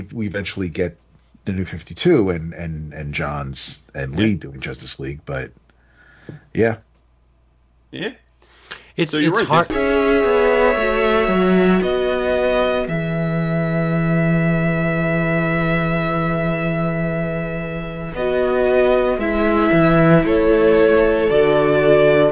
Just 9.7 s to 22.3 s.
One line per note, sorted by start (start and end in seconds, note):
9.70 10.24 C#4
9.70 10.75 G#4
9.70 11.81 C#5
9.70 11.82 E5
10.24 10.75 B3
10.75 11.27 A3
10.75 12.86 F#4
11.27 11.80 F#3
11.81 12.87 B3
11.81 20.24 B4
11.81 12.87 D#5
12.86 18.13 E3
12.86 18.13 G#4
12.86 18.13 E5
18.14 19.17 B3
18.14 19.19 F#4
18.14 19.19 D#5
19.17 19.70 G#3
19.17 21.30 E4
19.17 20.24 E5
19.72 20.24 E3
20.24 21.29 A3
20.24 22.32 A4
20.24 21.29 C#5
21.29 22.32 D3
21.29 22.32 F#4
21.29 22.32 D5